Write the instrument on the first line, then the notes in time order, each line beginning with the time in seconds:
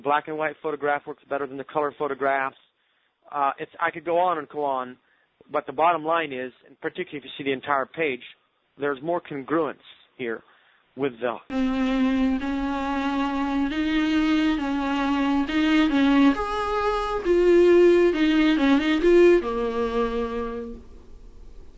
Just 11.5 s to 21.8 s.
viola
11.50 C4
12.40 C#4
13.70 D#4
14.57 C#4
15.48 D#4
15.89 C#4
16.34 G#4
17.25 F4
18.13 D#4
18.57 C#4
18.79 D#4
19.01 F4
19.42 A#3